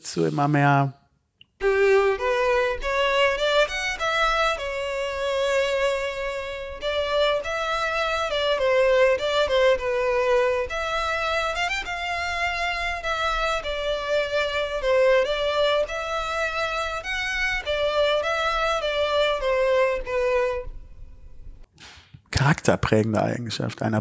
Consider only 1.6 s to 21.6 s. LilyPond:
\new Staff \with { instrumentName = "violin" } { \time 4/4 \tempo 4 = 101 g'4 b'4 cis''4 d''8 fis''8 | e''4 cis''2.~ | cis''8. d''4 e''4. d''8 c''16~ | c''8. d''8 c''8 b'4. e''8.~ |
e''8. f''16 g''16 f''2 e''8.~ | e''16 d''2 c''8. d''4 | e''2 fis''4 d''4 | e''4 d''4 c''4 b'4 | }